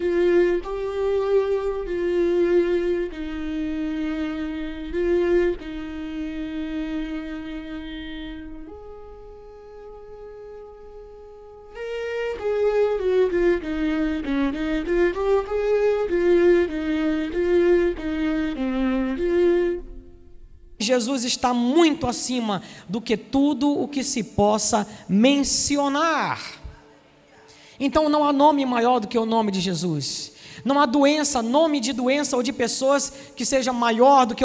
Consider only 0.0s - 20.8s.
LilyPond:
\new Staff \with { instrumentName = "viola" } { \time 4/4 \tempo 4 = 97 f'4 g'2 f'4~ | f'4 dis'2. | f'4 dis'2.~ | dis'2 gis'2~ |
gis'2. ais'4 | gis'4 fis'8 f'8 dis'4 cis'8 dis'8 | f'8 g'8 gis'4 f'4 dis'4 | f'4 dis'4 c'4 f'4 | }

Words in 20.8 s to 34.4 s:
Jesus está muito acima do que tudo o que se possa mencionar. Então não há nome maior do que o nome de Jesus. Não há doença, nome de doença ou de pessoas que seja maior do que